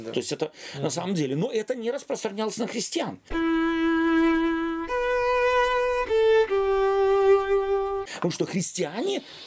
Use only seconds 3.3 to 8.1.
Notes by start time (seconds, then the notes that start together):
3.32 E4
4.88 B4
6.08 A4
6.48 G4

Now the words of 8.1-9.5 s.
Потому что христиане